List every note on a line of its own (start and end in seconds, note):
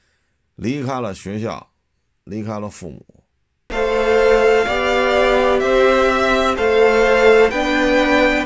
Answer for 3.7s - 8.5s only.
3.70 4.65 A3
3.70 4.66 A4
3.70 4.65 C5
3.70 5.59 F5
4.65 5.61 B3
4.65 6.57 G4
4.65 5.60 D5
5.59 6.57 C4
5.59 6.08 C5
5.59 6.54 E5
6.08 6.56 E5
6.56 7.51 A3
6.56 7.52 A4
6.56 7.50 C5
6.56 7.50 F5
7.50 8.45 B3
7.50 8.45 D4
7.50 8.45 B4
7.50 8.45 G5